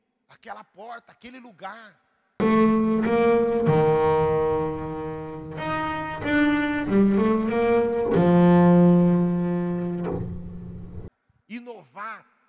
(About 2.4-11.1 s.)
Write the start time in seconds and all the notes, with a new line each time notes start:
2.40 A3
3.05 A#3
3.67 D#3
5.58 D#4
6.23 D4
6.87 G3
7.18 A3
7.49 A#3
8.14 F3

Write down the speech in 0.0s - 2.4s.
aquela porta, aquele lugar.